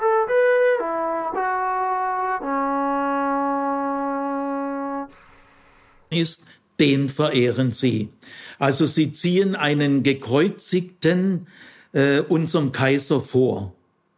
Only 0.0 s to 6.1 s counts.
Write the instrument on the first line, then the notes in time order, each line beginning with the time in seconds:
trombone
0.00 A4
0.27 B4
0.79 E4
1.34 F#4
2.41 C#4